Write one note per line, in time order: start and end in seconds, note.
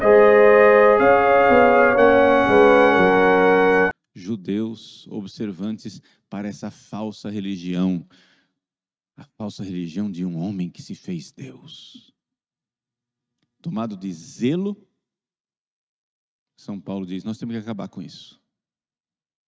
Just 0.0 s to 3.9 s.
0.00 0.99 G#3
0.00 1.95 G#4
0.00 1.00 C5
0.00 0.98 D#5
0.99 1.48 C#4
0.99 2.47 C#5
0.99 1.97 F5
1.49 1.95 B3
1.95 2.44 A#3
1.95 3.91 C#4
1.95 3.91 F#5
2.47 2.96 G#3
2.47 2.92 B4
2.92 3.91 F#3
2.92 3.90 A#4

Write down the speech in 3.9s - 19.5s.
judeus observantes para essa falsa religião, a falsa religião de um homem que se fez Deus. Tomado de zelo, São Paulo diz: nós temos que acabar com isso.